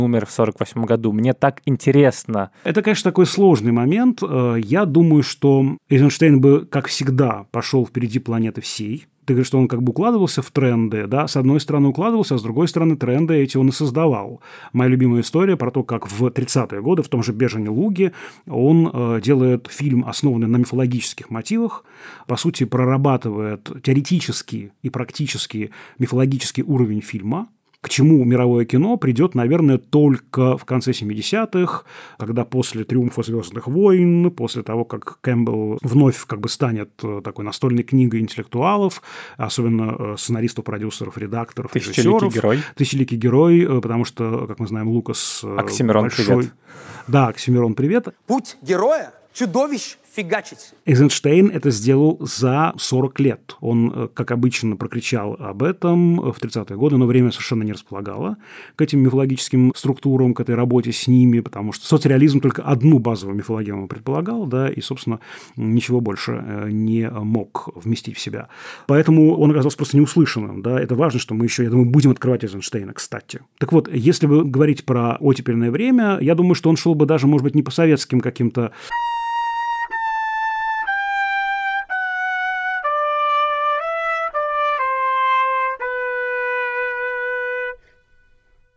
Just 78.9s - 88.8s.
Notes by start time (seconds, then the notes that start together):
78.90 A#5
79.90 A5
80.86 G5
81.88 F#5
82.83 D5
83.80 E5
84.33 D5
84.78 C5
85.80 B4